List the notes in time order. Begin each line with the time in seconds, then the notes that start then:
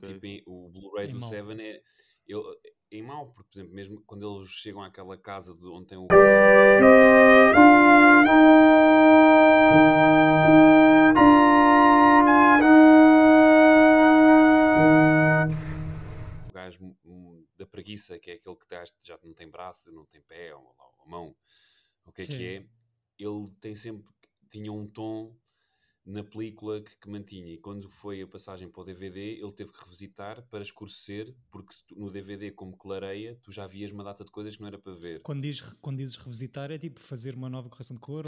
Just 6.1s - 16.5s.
6.10 G3 G4 B4 D5
6.78 C4 C5 D#5
7.52 D4 F4 A#4 F5
8.24 D#4 G5
9.71 D#3
10.44 D#4
11.14 D4 F4 A#5
12.26 G#5
12.60 D#4 F#5
14.75 D#3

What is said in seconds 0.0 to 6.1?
tipo, o Blu-ray do. Seven é, ele, é mau, porque, por exemplo, mesmo quando eles chegam àquela casa de onde tem o